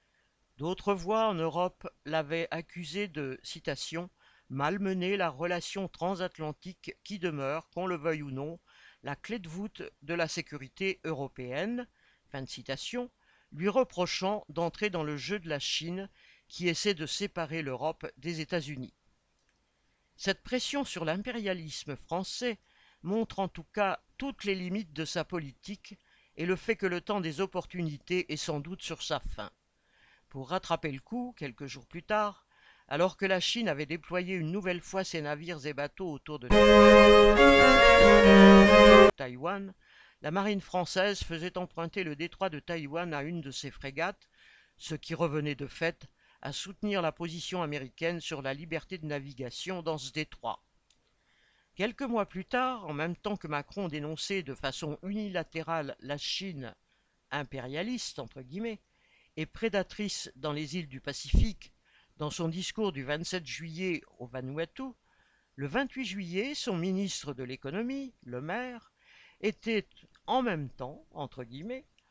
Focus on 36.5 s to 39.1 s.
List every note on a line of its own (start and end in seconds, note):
36.50 37.36 G#3
36.50 37.81 G#4
36.50 37.35 C5
36.50 37.36 D#5
37.35 37.59 C#4
37.35 38.66 C#5
37.35 38.22 F5
37.60 37.78 C4
37.78 38.00 A#3
37.78 38.67 A#4
38.02 38.23 G#3
38.23 38.66 G3
38.23 39.10 D#5
38.66 39.10 G#3
38.66 38.89 G#4
38.66 39.09 C5
38.89 39.10 G4